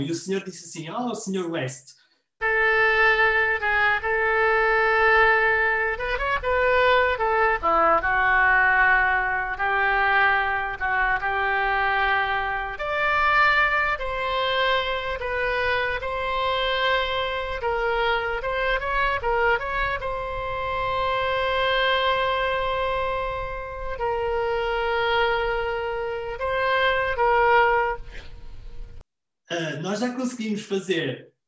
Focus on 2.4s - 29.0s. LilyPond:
\new Staff \with { instrumentName = "oboe" } { \time 4/4 \tempo 4 = 75 a'4. gis'8 a'2~ | a'8 b'16 cis''16 b'4 a'8 e'8 fis'4~ | fis'4 g'4. fis'8 g'4~ | g'4 d''4. c''4. |
b'4 c''2 ais'4 | c''8 cis''8 ais'8 cis''8 c''2~ | c''2. ais'4~ | ais'2 c''4 ais'4 | }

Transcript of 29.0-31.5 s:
uh, nós já conseguimos fazer